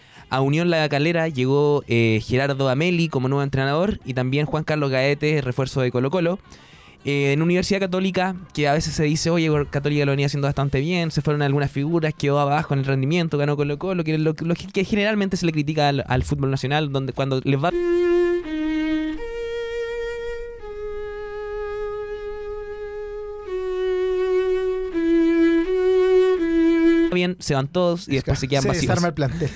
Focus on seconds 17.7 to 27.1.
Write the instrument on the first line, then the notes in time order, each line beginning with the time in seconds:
viola
17.71 F4
18.44 D#4
19.17 A#4
20.59 G#4
23.46 F#4
24.93 E4
25.65 F#4
26.38 E4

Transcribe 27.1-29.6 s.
bien se van todos y después se quedan se vacíos. desarma el plantel.